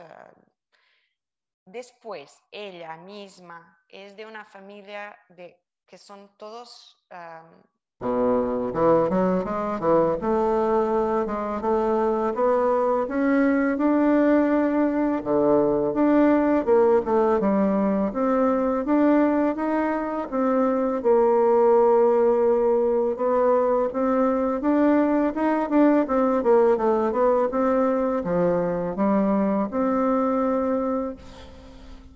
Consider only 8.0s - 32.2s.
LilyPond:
\new Staff \with { instrumentName = "bassoon" } { \time 4/4 \tempo 4 = 83 b,4 e8 fis8 gis8 e8 a4~ | a8 gis8 a4 b4 cis'4 | d'2 d4 d'4 | ais8 a8 g4 c'4 d'4 |
dis'4 c'4 ais2~ | ais4 b4 c'4 d'4 | dis'8 d'8 c'8 ais8 a8 b8 c'4 | f4 g4 c'2 | }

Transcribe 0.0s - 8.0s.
ah, Después, ella misma es de una familia de, que son todos,